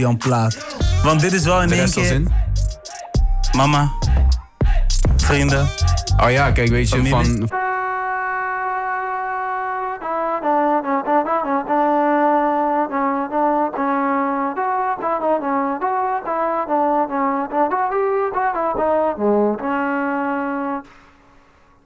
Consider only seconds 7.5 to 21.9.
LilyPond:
\new Staff \with { instrumentName = "trombone" } { \time 4/4 \tempo 4 = 144 fis'1~ | fis'2 e'4 d'4 | cis'8 d'8 e'8 cis'8 d'2~ | d'4 cis'4 d'4 cis'4~ |
cis'4 fis'4 e'8 dis'8 cis'4 | fis'4 e'4 d'4 cis'4 | d'8 fis'8 g'4 fis'8 e'8 dis'4 | gis4 cis'2. | }